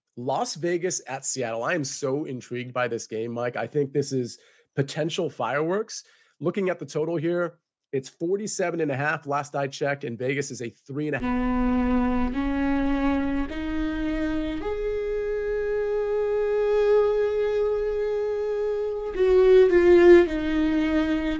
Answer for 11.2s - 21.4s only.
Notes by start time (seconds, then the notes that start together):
11.20 B3
12.33 C#4
13.50 D#4
14.61 G#4
19.15 F#4
19.70 F4
20.26 D#4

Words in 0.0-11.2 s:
Las Vegas at Seattle. I am so intrigued by this game, Mike. I think this is potential fireworks. Looking at the total here, it's 47 and a half last I checked, and Vegas is a three and a